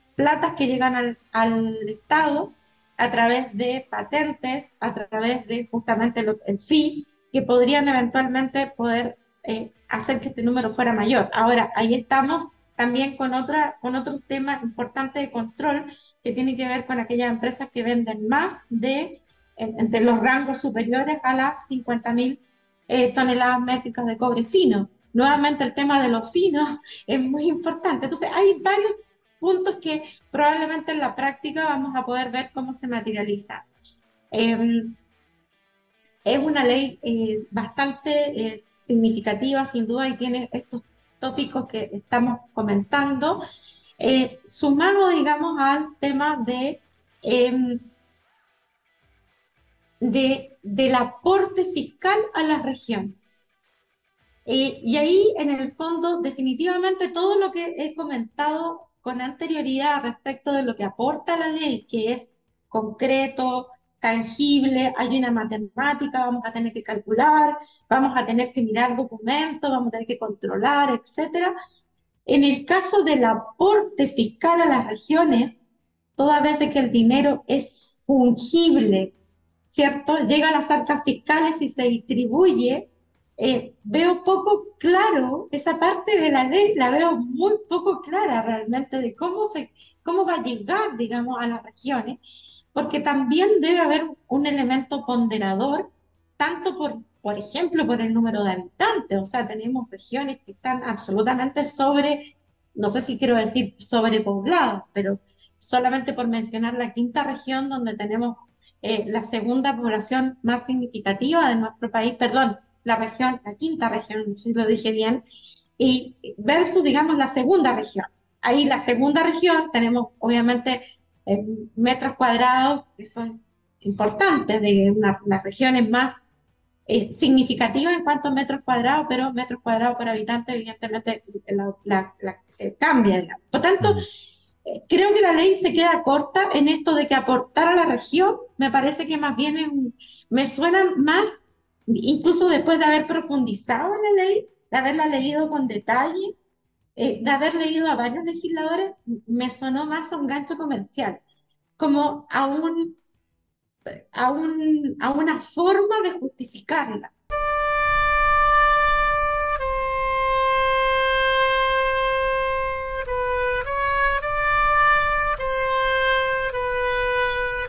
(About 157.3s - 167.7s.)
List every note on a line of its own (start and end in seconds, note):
157.30 159.59 D5
159.59 163.05 C5
163.06 163.64 B4
163.65 164.21 C#5
164.21 165.37 D5
165.38 166.53 C5
166.53 167.68 B4